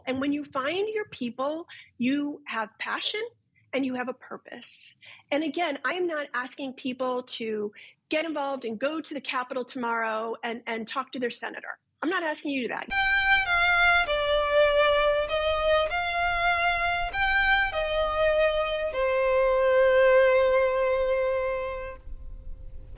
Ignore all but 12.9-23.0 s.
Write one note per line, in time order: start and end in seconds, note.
12.90 13.45 G5
13.45 14.06 F5
14.06 15.27 D5
15.29 15.89 D#5
15.90 17.11 F5
17.13 17.72 G5
17.72 18.92 D#5
18.92 21.96 C5